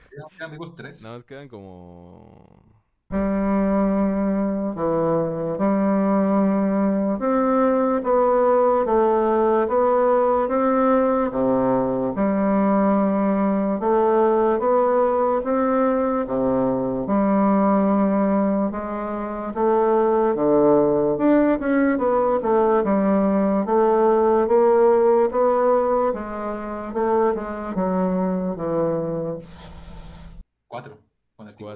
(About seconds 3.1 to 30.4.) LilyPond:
\new Staff \with { instrumentName = "bassoon" } { \time 4/4 \tempo 4 = 73 g2 e4 g4~ | g4 c'4 b4 a4 | b4 c'4 c4 g4~ | g4 a4 b4 c'4 |
c4 g2 gis4 | a4 d4 d'8 cis'8 b8 a8 | g4 a4 ais4 b4 | gis4 a8 gis8 fis4 e4 | }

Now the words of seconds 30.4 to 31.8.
Cuatro. Con el tiburón.